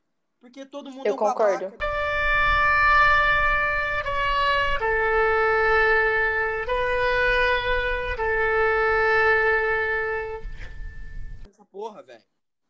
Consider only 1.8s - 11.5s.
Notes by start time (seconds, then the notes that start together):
1.80 D5
4.04 C#5
4.80 A4
6.67 B4
8.17 A4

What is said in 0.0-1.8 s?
Porque todo mundo Eu é um babaca concordo.